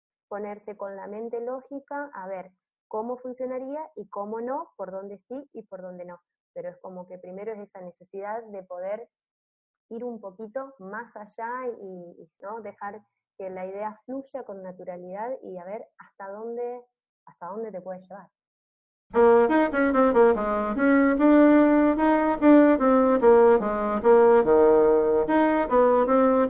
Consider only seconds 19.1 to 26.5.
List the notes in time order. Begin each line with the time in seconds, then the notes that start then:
19.14 A#3
19.48 D#4
19.72 C#4
19.93 C4
20.13 A#3
20.35 G#3
20.75 C#4
21.18 D4
21.96 D#4
22.40 D4
22.79 C4
23.20 A#3
23.59 G#3
24.03 A#3
24.44 D#3
25.27 D#4
25.68 B3
26.06 C4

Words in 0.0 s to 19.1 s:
ponerse con la mente lógica a ver cómo funcionaría y cómo no, por dónde sí y por dónde no. Pero es como que primero es esa necesidad de poder ir un poquito más allá y, ¿no? dejar que la idea fluya con naturalidad y a ver hasta dónde, hasta dónde te puede llevar.